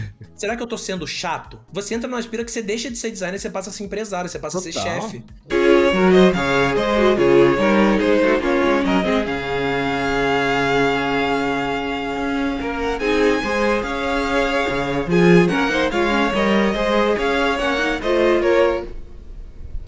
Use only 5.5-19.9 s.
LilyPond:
<<
  \new Staff \with { instrumentName = "violin" } { \time 4/4 \tempo 4 = 144 cis''4. dis''8 f''4 dis''4 | cis''2 c''4 cis''4 | dis''4 f''2.~ | f''1~ |
f''4. fis''8 gis''2 | f''2. gis''4 | fis''4 f''4 dis''2 | f''4 fis''4 dis''4 cis''4 | }
  \new Staff \with { instrumentName = "violin" } { \time 4/4 gis'4 ais'8 c''8 cis''4 c''4 | gis'4 ais'4 gis'8 fis'8 f'4 | ais'8 gis'2.~ gis'8~ | gis'1~ |
gis'4 ais'4 gis'4 c''4 | cis''2. gis'4 | ais'8 c''8 cis''2 c''4 | cis''2 c''4 ais'4 | }
  \new Staff \with { instrumentName = "viola" } { \time 4/4 f'4 fis'4 gis'4. fis'8 | f'4 dis'2 cis'4~ | cis'8 c'8 cis'2.~ | cis'1~ |
cis'2 dis'4 gis'4~ | gis'2. f'4 | cis'8 dis'8 f'8 cis'8 ais'4 gis'4~ | gis'4 cis'8 dis'8 f'2 | }
  \new Staff \with { instrumentName = "cello" } { \time 4/4 cis'4 fis4 cis4 gis4 | cis4 g4 gis8 a8 ais8 gis8 | fis8 gis8 cis2.~ | cis1 |
cis'4 ais4 c'4 gis4 | cis'2 cis4 f4 | ais4 gis4 g4 gis4 | cis'4 ais4 a4 ais4 | }
>>